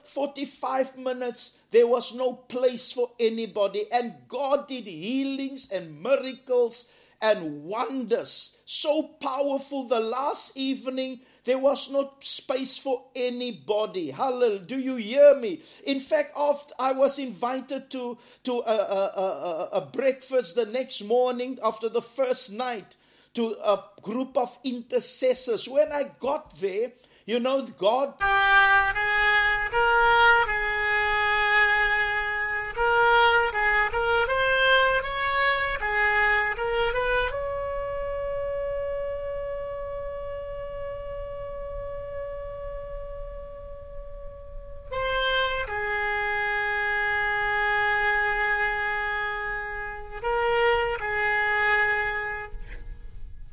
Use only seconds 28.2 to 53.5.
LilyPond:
\new Staff \with { instrumentName = "oboe" } { \time 4/4 \tempo 4 = 79 g'4 gis'4 ais'4 gis'4~ | gis'2 ais'4 gis'8 ais'8 | c''4 cis''4 gis'4 ais'8 b'8 | cis''1~ |
cis''1~ | cis''2 c''4 gis'4~ | gis'1~ | gis'4 ais'4 gis'2 | }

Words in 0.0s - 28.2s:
45 minutes, there was no place for anybody. And God did healings and miracles and wonders. So powerful. The last evening, there was no space for anybody. Hallelujah. Do you hear me? In fact, after I was invited to, to a, a, a, a breakfast the next morning after the first night to a group of intercessors. When I got there, you know, God,